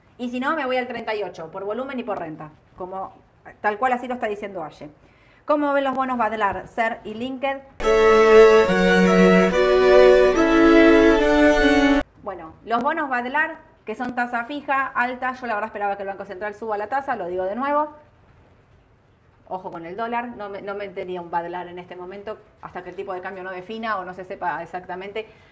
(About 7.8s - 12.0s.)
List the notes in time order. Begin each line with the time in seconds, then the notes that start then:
7.80 A3 A4 C#5 E5
8.66 F#3 A#4 F#5
9.06 E5
9.49 B3 F#4 B4 D5
10.32 C#4 E4 A4 E5
11.18 D4 F#5
11.60 C#4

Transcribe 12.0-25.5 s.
Bueno, los bonos Badlar, que son tasa fija, alta, yo la verdad esperaba que el Banco Central suba la tasa, lo digo de nuevo ojo con el dólar, no me, no tenía un badlar en este momento hasta que el tipo de cambio no defina o no se sepa exactamente.